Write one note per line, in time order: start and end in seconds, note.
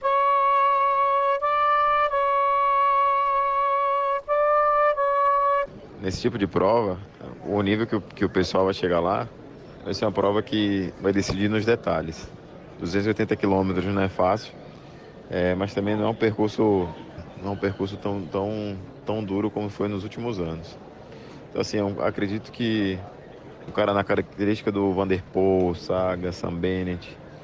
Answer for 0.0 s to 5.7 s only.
0.01 1.40 C#5
1.40 2.09 D5
2.09 4.21 C#5
4.27 4.94 D5
4.94 5.65 C#5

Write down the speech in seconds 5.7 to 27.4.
nesse tipo de prova, o nível que o, que o pessoal vai chegar lá vai ser uma prova que vai decidir nos detalhes. 280 quilômetros não é fácil, é, mas também não é um percurso não é um percurso tão, tão, tão duro como foi nos últimos anos. Então assim, eu acredito que o cara na característica do Vanderpool, Saga, Sam Bennett,